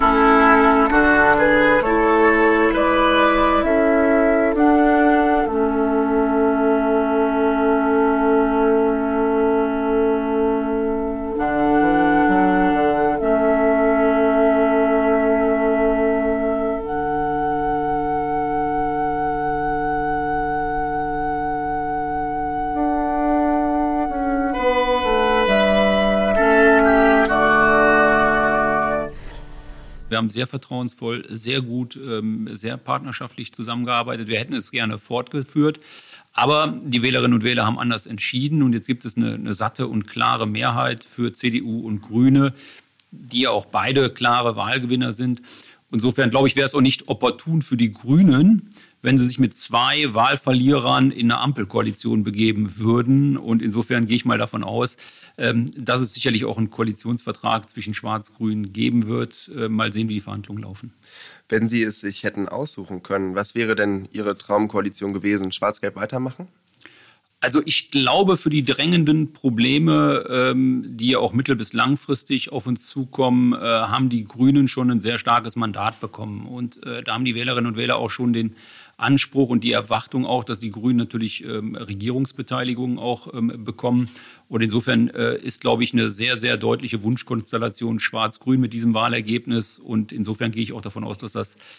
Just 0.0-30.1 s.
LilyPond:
<<
  \new Staff \with { instrumentName = "flute" } { \time 4/4 \tempo 4 = 66 a'4. b'8 cis''4 d''4 | e''4 fis''4 e''2~ | e''1~ | e''8 fis''2 e''4.~ |
e''2~ e''8 fis''4.~ | fis''1~ | fis''1 | e''2 d''2 | }
  \new Staff \with { instrumentName = "oboe" } { \time 4/4 e'4 fis'8 gis'8 a'4 b'4 | a'1~ | a'1~ | a'1~ |
a'1~ | a'1~ | a'2. b'4~ | b'4 a'8 g'8 fis'2 | }
  \new Staff \with { instrumentName = "clarinet" } { \time 4/4 cis'4 d'4 e'2~ | e'4 d'4 cis'2~ | cis'1~ | cis'8 d'2 cis'4.~ |
cis'2~ cis'8 d'4.~ | d'1~ | d'1~ | d'4 cis'4 a2 | }
  \new Staff \with { instrumentName = "bassoon" } { \time 4/4 a4 d4 a4 gis4 | cis'4 d'4 a2~ | a1~ | a8 d8 e8 fis8 d8 a4.~ |
a2~ a8 d4.~ | d1~ | d4 d'4. cis'8 b8 a8 | g4 a4 d2 | }
>>